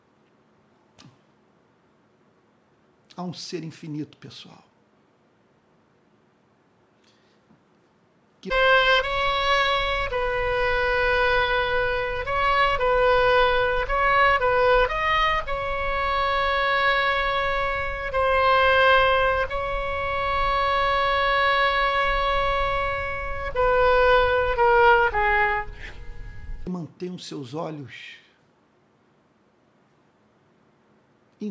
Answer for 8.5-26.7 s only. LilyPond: \new Staff \with { instrumentName = "oboe" } { \time 4/4 \tempo 4 = 112 c''4 cis''2 b'4~ | b'2. cis''4 | b'2 cis''4 b'4 | dis''4 cis''2.~ |
cis''2 c''2~ | c''8 cis''2.~ cis''8~ | cis''1 | b'2 ais'4 gis'4 | }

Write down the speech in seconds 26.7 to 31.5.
mantém os seus olhos em